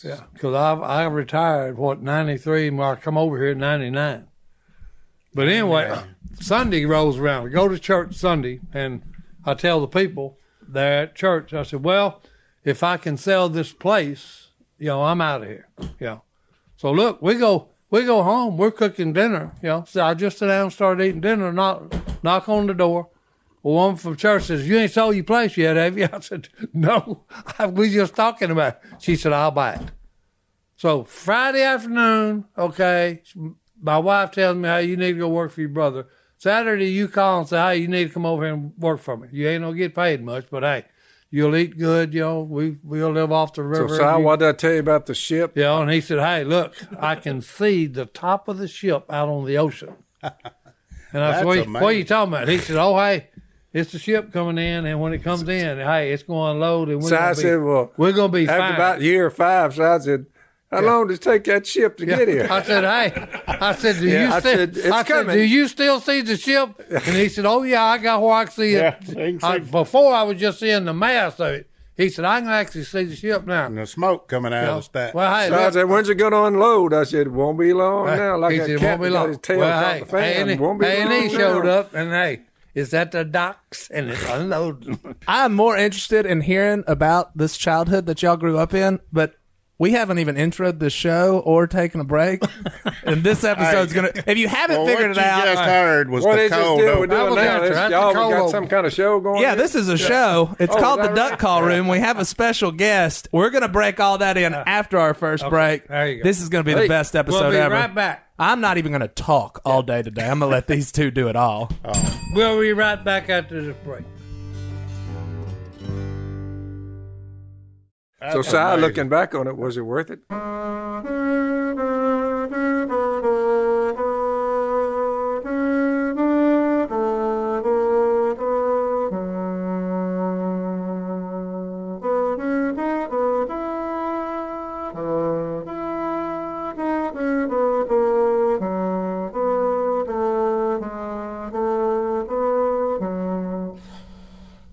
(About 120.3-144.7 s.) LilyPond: \new Staff \with { instrumentName = "bassoon" } { \time 4/4 \tempo 4 = 82 gis4 cis'4 c'4 cis'8 b8 | ais4 b2 cis'4 | d'4 a4 ais4 b4 | fis1 |
b8 cis'8 dis'8 b8 e'2 | e4 e'4. dis'8 cis'8 b8 | ais4 fis4 b4 a4 | gis4 a4 b4 fis4 | }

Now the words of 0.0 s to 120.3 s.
Yeah, because I I retired what ninety three when I come over here in ninety nine. But anyway, Sunday rolls around. We go to church Sunday, and I tell the people there at church, I said, "Well, if I can sell this place, you know, I'm out of here." You know, so look, we go we go home. We're cooking dinner. You know, so I just sit down, and start eating dinner. Knock knock on the door. A woman from church says, "You ain't sold your place yet, have you?" I said, "No, we just talking about." It. She said, "I'll buy it." So Friday afternoon, okay, my wife tells me, "Hey, you need to go work for your brother." Saturday, you call and say, "Hey, you need to come over here and work for me. You ain't gonna get paid much, but hey, you'll eat good. You know, we we'll live off the So, river." Si, You- what did I tell you about the ship? you know, and he said, "Hey, look, I can see the top of the ship out on the ocean." And I said, what, "What are you talking about?" He said, "Oh, hey, it's the ship coming in, and when it comes in, hey, it's going to unload, and we're So going I to be, said, well, we're going to be after fine." about year five, so I said, how long does it take that ship to get here? I said, "Hey," I said, "Do Yeah, you I still?" said, "It's I said, coming." "Do you still see the ship?" And he said, "Oh yeah, I got where I can see it." Yeah, you I- before I was just seeing the mast of it. He said, "I can actually see the ship now." And the smoke coming out of the stack. Well, hey, So I said, when's it going to unload? I said, it won't be long now. Like he a said, cat "Won't be that got long." his tail well, caught hey, the fan. A&E won't be long A&E showed now. up, and hey, is that the docks? And it's unloading. I'm more interested in hearing about this childhood that y'all grew up in, but we haven't even introed the show or taken a break. and this episode's gonna. If you haven't well, figured what it you out, just heard was What the is this cold we're open. doing now? This- y'all cold got some kind of show going yeah, here? this is a show. It's Oh, called the that Duck Call Room. We have a special guest. We're gonna break all that in uh, after our first break. there you go. This is gonna be the best episode we'll be ever. right back. I'm not even gonna talk all day today. I'm gonna let these two do it all. We'll be right back after this break. So, That's Si, looking back on it, was it worth it?